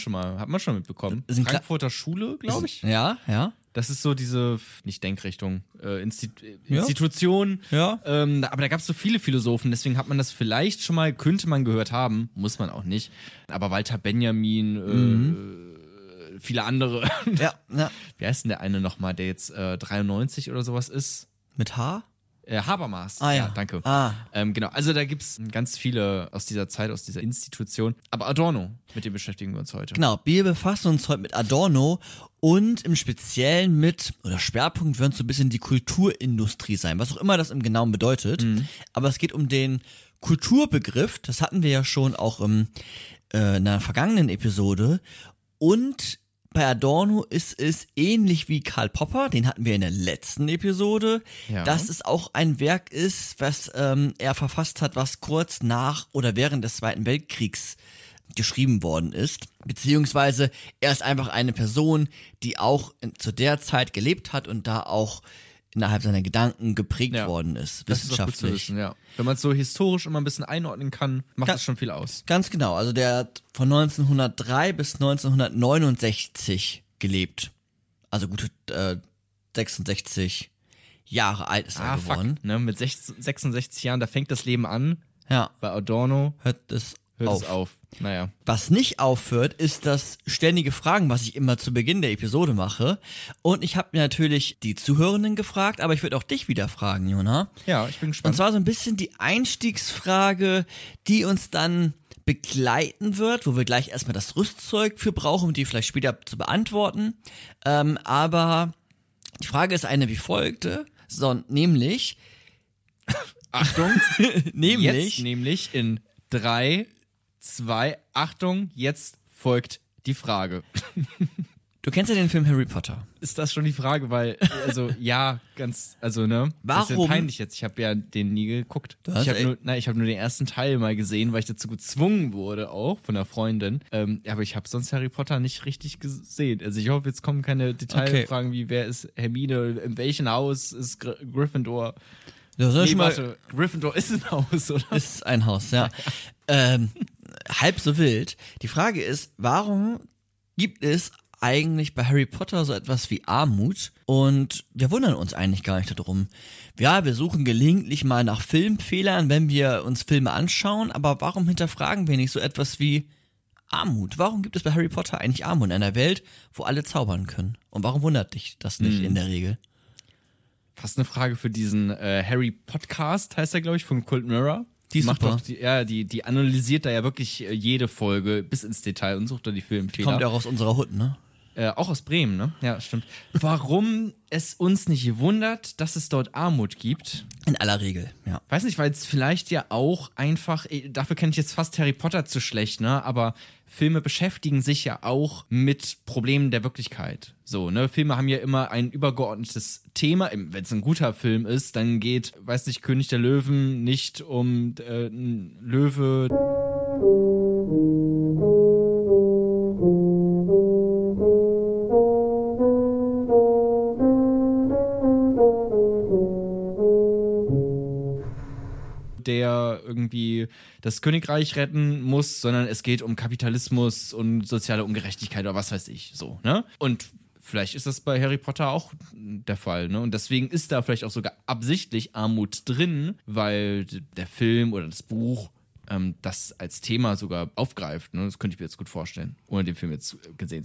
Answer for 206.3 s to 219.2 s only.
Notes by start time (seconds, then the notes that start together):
206.30 C#4
207.00 G3
207.67 D#3
208.40 G#3
209.06 G3
209.80 F3
210.47 G3
211.19 G#3
211.89 A#3
212.58 B3
213.28 A#3
213.99 C4
214.69 C#4
215.00 C4
215.36 A#3
215.70 G#3
216.09 F#3
216.77 G#3
217.48 C#3